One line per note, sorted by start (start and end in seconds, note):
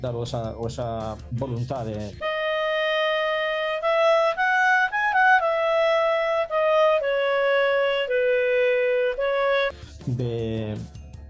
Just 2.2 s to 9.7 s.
2.20 3.81 D#5
3.81 4.35 E5
4.36 4.89 F#5
4.91 5.13 G#5
5.13 5.39 F#5
5.39 6.47 E5
6.49 7.01 D#5
7.01 8.08 C#5
8.08 9.15 B4
9.17 9.70 C#5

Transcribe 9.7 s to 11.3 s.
de,